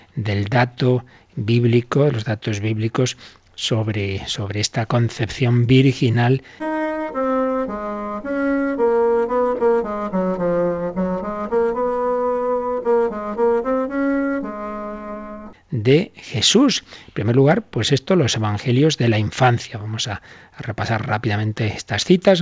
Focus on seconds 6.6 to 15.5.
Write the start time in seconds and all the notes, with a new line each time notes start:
6.60 D#4
7.13 C4
7.67 G#3
8.23 C#4
8.77 A#3
9.27 B3
9.59 A#3
9.83 G#3
10.11 F#3
10.37 F3
10.95 F#3
11.21 G#3
11.50 A#3
11.73 B3
12.83 A#3
13.09 G#3
13.35 A#3
13.63 C4
13.88 C#4
14.42 G#3